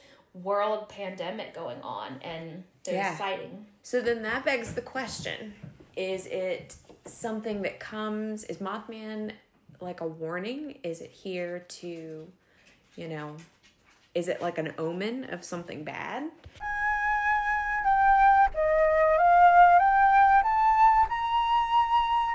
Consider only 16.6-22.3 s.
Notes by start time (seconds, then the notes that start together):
16.60 G#5
17.84 G5
18.54 D#5
19.17 F5
19.79 G5
20.42 A5
21.09 A#5